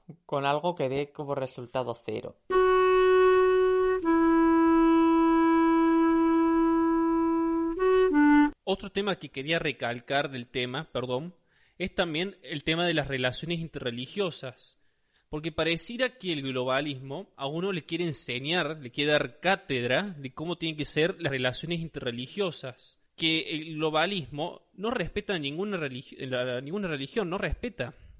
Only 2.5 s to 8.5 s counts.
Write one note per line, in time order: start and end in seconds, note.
2.50 4.00 F#4
4.01 7.76 E4
7.77 8.10 F#4
8.10 8.48 D4